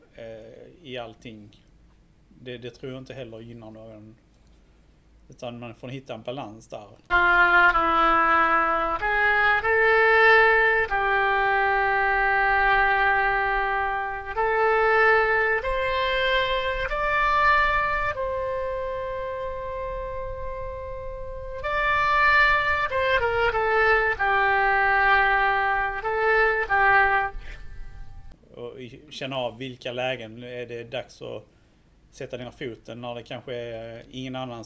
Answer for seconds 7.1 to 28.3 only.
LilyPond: \new Staff \with { instrumentName = "oboe" } { \time 4/4 \tempo 4 = 95 f'4 e'2 gis'4 | a'2 g'2~ | g'2.~ g'8 a'8~ | a'4. c''2 d''8~ |
d''4. c''2~ c''8~ | c''2. d''4~ | d''4 c''8 ais'8 a'4 g'4~ | g'2 a'4 g'4 | }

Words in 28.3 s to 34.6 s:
Och känna av vilka lägen är det dags att sätta ner foten. När det kanske är ingen annan